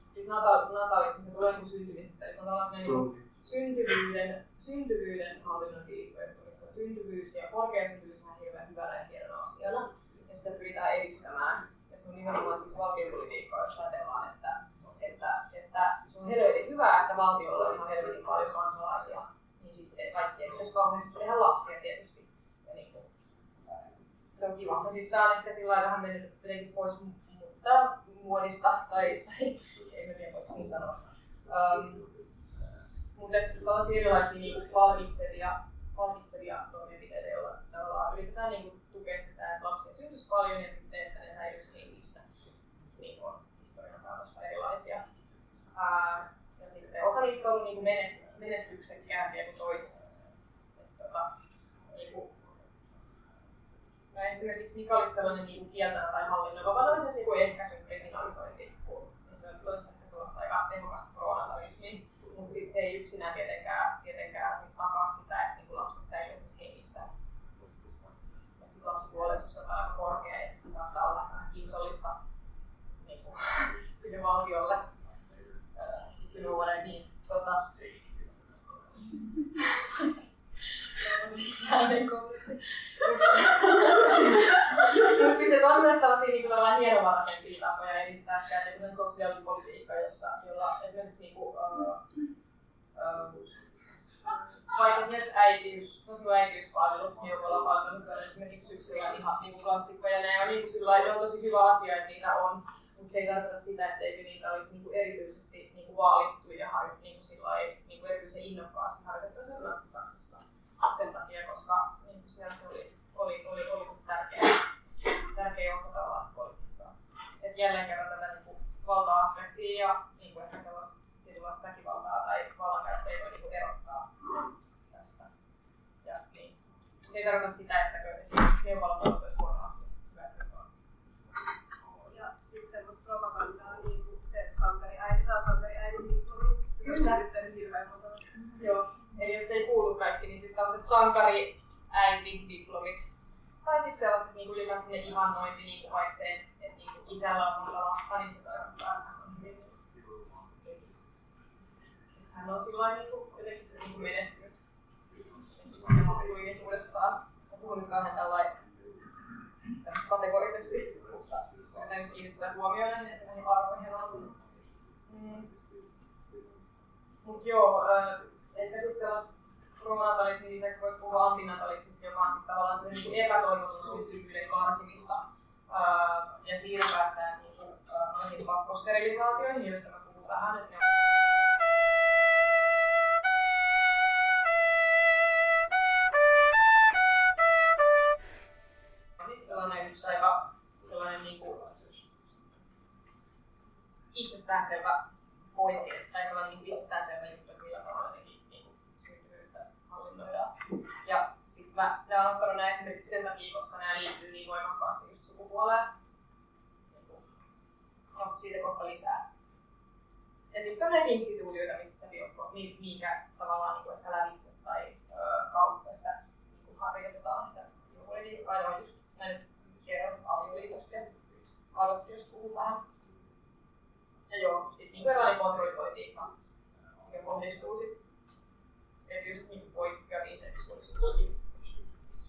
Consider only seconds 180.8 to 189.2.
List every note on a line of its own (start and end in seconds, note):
180.80 181.59 F#5
181.59 183.23 E5
183.23 184.44 F#5
184.44 185.68 E5
185.71 186.12 F#5
186.12 186.52 D5
186.52 186.93 A5
186.93 187.34 F#5
187.37 187.78 E5
187.78 188.19 D5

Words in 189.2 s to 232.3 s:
on niin sellainen yksi aika sellainen niin kuin itsestäänselvä pointti, tai sellainen niin itsestäänselvä juttu, että tavalla nekin niin kuin, syntyvyyttä hallinnoidaan. Ja sitten mä, mä olen ottanut nämä esimerkiksi sen takia, koska nämä liittyy niin voimakkaasti just sukupuoleen. No, siitä kohta lisää. Ja sitten on näitä instituutioita, missä minkä tavallaan niin kuin ehkä lävitse tai ö, kautta sitä niin kuin harjoitetaan sitä politiikkaa. Ne on just näin kerroin avioliitosta ja adoptiosta puhun vähän. Ja joo, sitten niin erilainen kontrollipolitiikka, mikä kohdistuu sitten erityisesti niin poikkeaviin seksuaalisuuksiin.